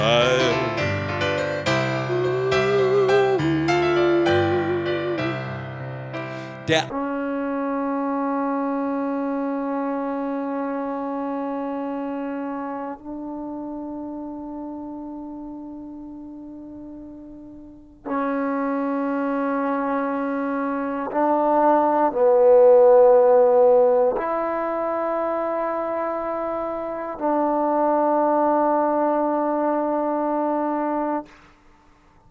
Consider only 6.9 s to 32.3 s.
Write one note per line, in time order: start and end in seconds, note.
6.90 12.98 C#4
12.98 18.05 D4
18.05 21.10 C#4
21.11 22.12 D4
22.12 24.15 B3
24.17 27.18 E4
27.18 31.25 D4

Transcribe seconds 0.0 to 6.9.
Heil. Der